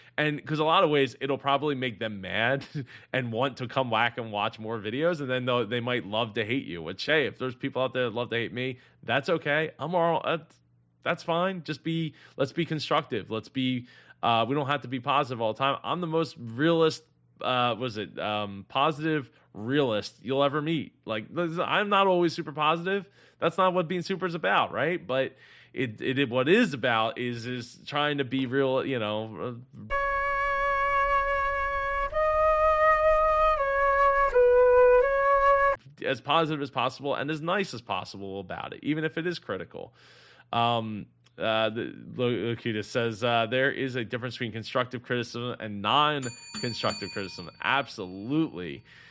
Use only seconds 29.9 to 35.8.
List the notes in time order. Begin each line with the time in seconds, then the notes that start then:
29.90 C#5
32.11 D#5
33.57 C#5
34.32 B4
35.01 C#5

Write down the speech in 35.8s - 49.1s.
as positive as possible and as nice as possible about it, even if it is critical. Um, uh, Locutus says uh, there is a difference between constructive criticism and non-constructive criticism. Absolutely